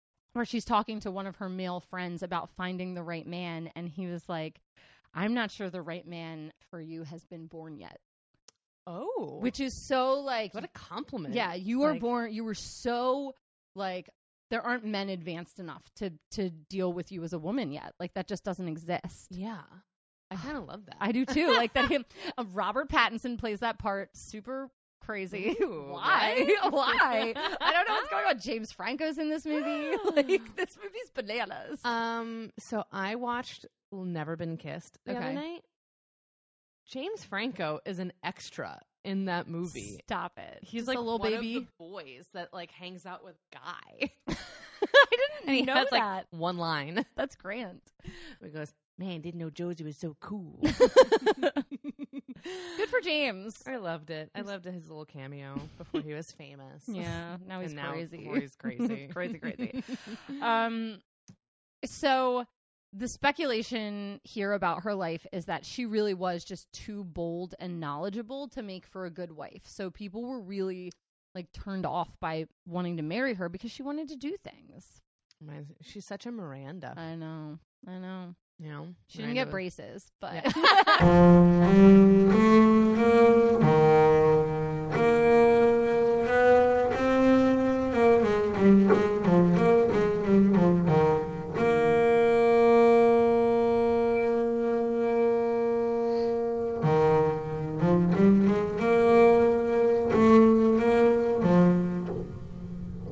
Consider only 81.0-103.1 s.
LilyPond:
\new Staff \with { instrumentName = "double bass" } { \time 4/4 \tempo 4 = 91 f4 g4 a4 ais4 | dis2 ais2 | b4 c'4. ais8 gis8 g8 | gis8 f8 ais8 gis8 g8 f8 dis4 |
ais1~ | ais1 | dis4. f8 g8 gis8 ais4~ | ais4 a4 ais4 f4 | }